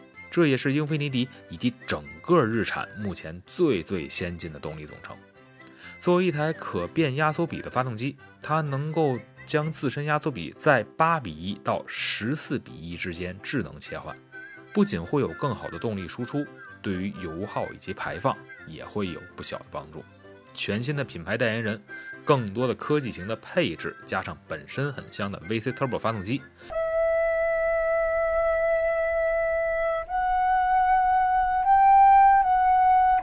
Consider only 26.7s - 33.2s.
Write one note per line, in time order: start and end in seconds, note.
26.70 30.06 E5
30.07 31.64 F#5
31.64 32.42 G5
32.42 33.21 F#5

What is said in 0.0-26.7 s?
这也是英菲尼迪以及整个日产目前最最先进的动力总成。作为一台可变压缩比的发动机，它能够。将自身压缩比在八比一到十四比一之间智能切换，不仅会有更好的动力输出，对于油耗以及排放也会有不小的帮助。全新的品牌代言人，更多的科技型的配置，加上本身很香的 VC Turbo 发动机